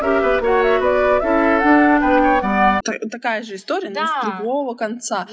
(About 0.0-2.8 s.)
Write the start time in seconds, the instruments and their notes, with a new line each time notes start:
0.00 bassoon C#4, clarinet G4, oboe A#4, flute E5
0.22 bassoon B3, oboe B4
0.40 bassoon A#3, clarinet F#4, oboe C#5, flute F#5
0.62 flute E5
0.79 bassoon B3, oboe B4, flute D5
1.19 bassoon C#4, clarinet E4, oboe A4, flute E5
1.58 clarinet D4, bassoon D4, flute F#5
2.00 bassoon B3, oboe B4, flute G5
2.23 oboe C#5
2.39 bassoon G3, clarinet B3, oboe D5, flute F#5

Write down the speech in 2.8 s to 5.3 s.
такая же история, да. но с другого конца.